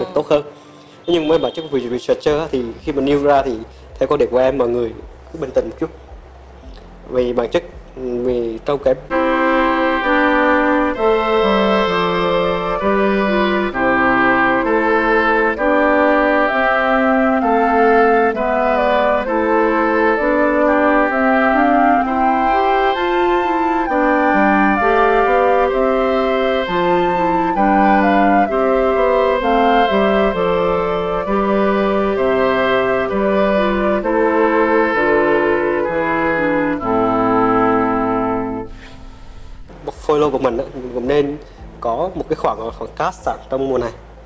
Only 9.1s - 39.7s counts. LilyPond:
<<
  \new Staff \with { instrumentName = "flute" } { \time 4/4 \tempo 4 = 65 c''4 d''4 e''4 d''4~ | d''4 c''2 d''4 | e''4 f''4 e''8 d''8 c''4 | d''4 e''8 f''8 g''4 a''4 |
g''4 f''4 e''4 a''4 | g''8 f''8 e''4 f''8 e''8 d''4~ | d''4 e''4 d''4 c''4 | b'2 a'2 | }
  \new Staff \with { instrumentName = "oboe" } { \time 4/4 g'2 c''2 | b'4 g'4 a'4 g'4~ | g'4 a'4 b'4 a'4~ | a'8 g'4. c''2 |
d''2 c''2 | b'4 c''2. | b'4 c''4 b'4 a'4~ | a'4 gis'4 e'2 | }
  \new Staff \with { instrumentName = "clarinet" } { \time 4/4 e'4 d'4 a'2 | g'8 f'8 e'2 d'4 | c'2 b4 e'4 | d'4 c'4. g'8 f'8 e'8 |
d'4 g'2 f'8 e'8 | d'4 g'4 c'8 g'8 a'4 | g'2~ g'8 f'8 e'4 | f'4 e'8 d'8 c'2 | }
  \new Staff \with { instrumentName = "bassoon" } { \time 4/4 c'4 b4 a8 g8 f4 | g4 c4 a4 b4 | c'4 a4 gis4 a4 | b4 c'8 d'8 e'4 f'4 |
b8 g8 a8 b8 c'4 f4 | g4 c'8 b8 a8 g8 f4 | g4 c4 g4 a4 | d4 e4 a,2 | }
>>